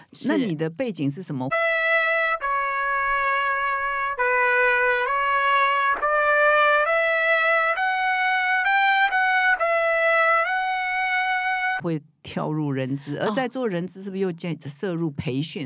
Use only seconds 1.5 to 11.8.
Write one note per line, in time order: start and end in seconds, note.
1.50 2.40 E5
2.40 4.17 C#5
4.17 5.06 B4
5.06 5.95 C#5
6.01 6.85 D5
6.85 7.74 E5
7.76 8.64 F#5
8.64 9.09 G5
9.10 9.55 F#5
9.59 10.45 E5
10.45 11.79 F#5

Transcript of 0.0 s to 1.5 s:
那你的背景是什么？